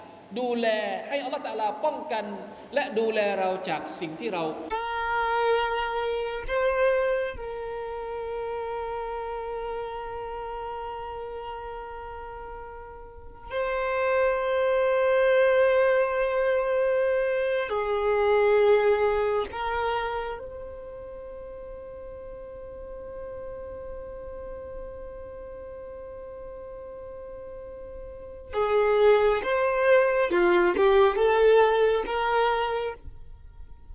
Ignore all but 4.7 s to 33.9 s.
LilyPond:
\new Staff \with { instrumentName = "violin" } { \time 4/4 \tempo 4 = 68 ais'2 c''4 ais'4~ | ais'1~ | ais'2 c''2~ | c''2~ c''8. gis'4~ gis'16~ |
gis'8. ais'4 c''2~ c''16~ | c''1~ | c''2. gis'4 | c''4 f'8 g'8 a'4 ais'4 | }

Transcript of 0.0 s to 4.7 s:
ดูแลให้อัลลอฮฺตาลาป้องกันและดูแลเราจากสิ่งที่เรา